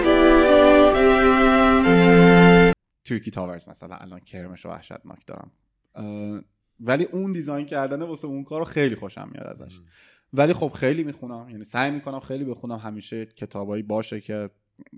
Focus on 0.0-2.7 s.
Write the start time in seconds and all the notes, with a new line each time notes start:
0.00 B3 E4 G4 D5
0.47 D4
0.93 C4 E5
1.82 F3 A4 F5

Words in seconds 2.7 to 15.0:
Tricky Towers مثلا الان کرمش رو وحشتناک دارم. ولی اون design کردن واسه اون کارو خیلی خوشم میاد ازش. ولی خب خیلی می‌خونم. یعنی سعی می‌کنم خیلی بخونم. همیشه کتابایی باشه که